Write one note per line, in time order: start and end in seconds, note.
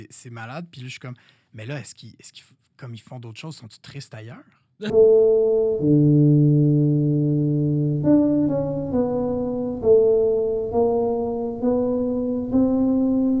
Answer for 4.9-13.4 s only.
4.90 5.80 A3
5.80 8.03 D3
8.03 8.47 D4
8.47 8.91 C#4
8.91 9.81 B3
9.82 10.71 A3
10.72 11.61 A#3
11.61 12.50 B3
12.52 13.40 C4